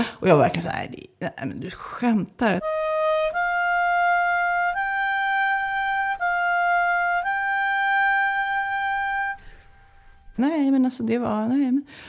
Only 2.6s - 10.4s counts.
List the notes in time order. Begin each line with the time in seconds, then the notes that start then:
2.60 D#5
3.32 F5
4.73 G5
6.19 F5
7.23 G5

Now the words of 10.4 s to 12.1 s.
Nej men alltså det var, nej men.